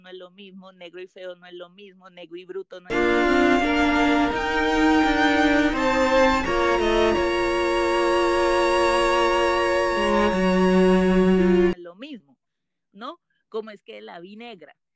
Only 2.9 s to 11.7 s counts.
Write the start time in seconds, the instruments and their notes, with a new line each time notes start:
2.90 viola A#3, cello D4, violin F4 F5
3.27 viola C4
3.59 cello A#3, viola D4, violin A#4
4.30 viola D#4, cello D#4, violin G5
5.04 cello D4
5.72 cello C4, violin C5 A5
6.44 cello A#3, viola F4, violin C#5 A#5
6.79 cello A3, violin D#5
7.14 cello A#3, violin C#5
9.96 cello G#3
10.32 cello F#3, viola F#4
11.38 viola F4